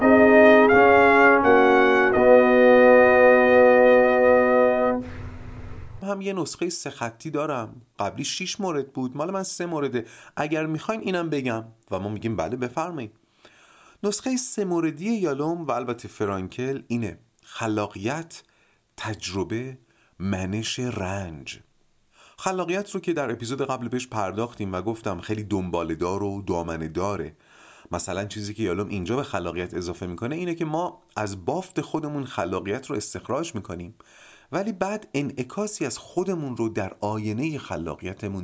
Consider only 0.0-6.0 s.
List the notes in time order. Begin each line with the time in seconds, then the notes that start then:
0.00 C4 D#4 G#4 D#5
0.68 C#4 F5
1.42 A#3 F#4 F#5
2.12 B3 D#5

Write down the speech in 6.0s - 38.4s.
هم یه نسخه سه خطی دارم. قبلی شیش مورد بود مال من سه مورده. اگر می‌خواین اینم بگم. و ما میگیم بله بفرمایید. نسخه سه موردی یالوم و البته فرانکل اینه. خلاقیت تجربه منش رنج. خلاقیت رو که در اپیزود قبل بهش پرداختیم و گفتم خیلی دنبالدار و دامنه داره مثلا چیزی که یالوم اینجا به خلاقیت اضافه می‌کنه اینه که ما از بافت خودمون خلاقیت رو استخراج می‌کنیم. ولی بعد انعکاسی از خودمون رو در آینه خلاقیتمون